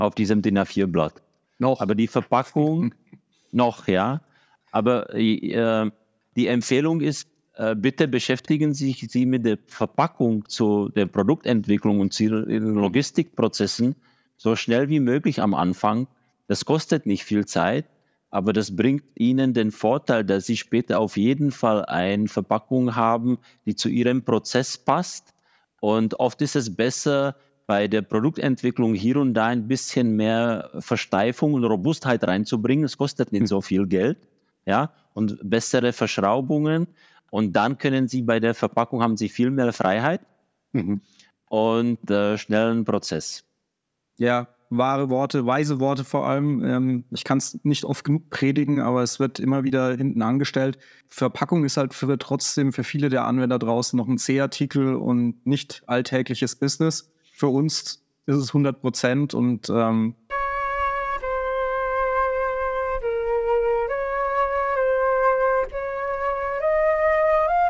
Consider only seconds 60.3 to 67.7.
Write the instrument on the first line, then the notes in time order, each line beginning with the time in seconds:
flute
60.30 C#5
61.21 C5
63.01 A#4
63.88 C#5
64.75 C5
65.71 C#5
66.60 D#5
67.47 F5